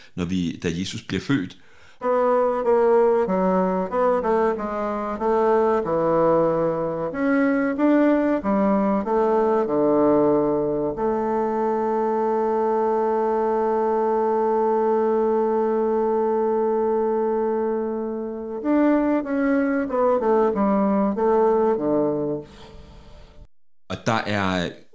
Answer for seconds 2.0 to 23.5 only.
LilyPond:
\new Staff \with { instrumentName = "bassoon" } { \time 4/4 \tempo 4 = 94 b4 ais4 fis4 b8 a8 | gis4 a4 e2 | cis'4 d'4 g4 a4 | d2 a2~ |
a1~ | a1~ | a2 d'4 cis'4 | b8 a8 g4 a4 d4 | }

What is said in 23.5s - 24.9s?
Og der er,